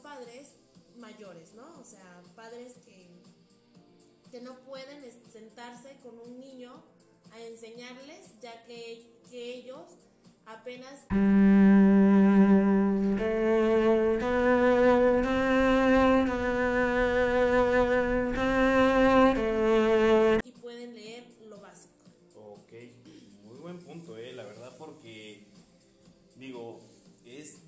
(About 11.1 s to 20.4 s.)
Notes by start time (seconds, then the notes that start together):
11.10 G3
13.18 A3
14.20 B3
15.24 C4
16.27 B3
18.36 C4
19.36 A3